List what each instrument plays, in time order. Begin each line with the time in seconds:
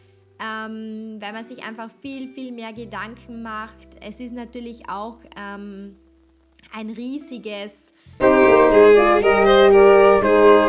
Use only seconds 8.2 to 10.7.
8.20 tuba C4, horn D#4, violin G4, flute C5
8.47 tuba A#3
8.70 tuba G#3, violin G#4
8.94 horn F4, flute D5
9.20 tuba G3, horn G4, violin A#4, flute D#5
9.45 violin C5
9.71 violin A#4, flute D5
10.20 tuba G#3, horn D#4, violin G#4, flute C5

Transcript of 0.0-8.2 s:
ähm, weil man sich einfach viel, viel mehr Gedanken macht. Es ist natürlich auch ähm, ein riesiges,